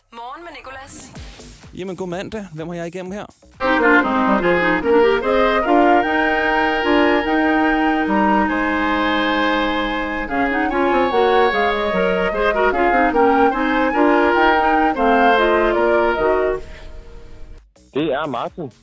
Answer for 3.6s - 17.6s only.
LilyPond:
<<
  \new Staff \with { instrumentName = "flute" } { \time 4/4 \tempo 4 = 148 c''2. ais'4 | dis''4 f''4 g''2 | gis''4 g''2 ais''4 | gis''1~ |
gis''8 f''8 fis''8 gis''4 fis''4 f''8 | dis''2~ dis''8 f''4 g''8~ | g''8 gis''2 g''4. | f''4 dis''4 d''4 dis''4 | }
  \new Staff \with { instrumentName = "oboe" } { \time 4/4 g'8 f'8 dis'4 gis'4 ais'4 | c''4 ais'2.~ | ais'1 | c''1~ |
c''8 gis'4 cis''2~ cis''8~ | cis''4. c''8 ais'8 gis'4 ais'8~ | ais'8 c''4 ais'2~ ais'8 | c''2 ais'2 | }
  \new Staff \with { instrumentName = "clarinet" } { \time 4/4 dis'8 d'8 c'4 f'8 dis'8 cis'16 d'16 g'8 | gis'4 f'4 dis'2 | f'4 dis'2.~ | dis'1~ |
dis'8 cis'8 dis'8 f'4 fis'4 gis'8~ | gis'8 ais'4 gis'8 fis'8 f'8 dis'8 cis'8~ | cis'8 dis'4 f'4. dis'4 | c'4 f'2 fis'4 | }
  \new Staff \with { instrumentName = "bassoon" } { \time 4/4 c'8 ais8 gis8 g8 f4 ais4 | c'4 d'4 dis'2 | d'4 dis'2 g4 | gis1~ |
gis8 cis4 cis'8 c'8 ais4 gis8~ | gis8 fis4 gis4 cis'8 c'8 ais8~ | ais8 c'4 d'4 dis'4. | a2 ais4 dis4 | }
>>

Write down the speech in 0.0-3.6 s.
Morgen med Nicolas. Jamen, god mandag. Hvem har jeg igennem her?